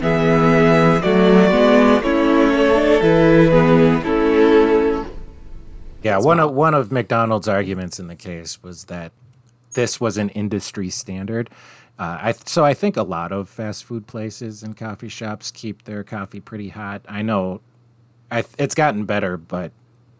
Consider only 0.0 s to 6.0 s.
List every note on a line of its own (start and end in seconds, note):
0.00 1.00 E3
0.00 1.00 B3
0.00 1.02 G#4
0.00 1.01 E5
1.01 1.51 F#3
1.01 1.51 A3
1.01 2.02 F#4
1.01 2.01 D5
1.51 2.00 G#3
1.51 2.01 B3
2.00 3.00 A3
2.00 2.75 C#4
2.00 2.53 E4
2.00 3.02 C#5
2.53 3.50 A4
2.75 3.00 D4
3.01 4.01 E3
3.01 3.51 E4
3.01 4.03 B4
3.50 4.01 B3
3.50 4.00 G#4
4.02 5.02 A3
4.02 5.04 C#4
4.02 5.03 E4
4.02 5.03 A4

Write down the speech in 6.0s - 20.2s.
Yeah, one well. of one of McDonald's arguments in the case was that this was an industry standard. Uh, I, so I think a lot of fast food places and coffee shops keep their coffee pretty hot. I know I, it's gotten better, but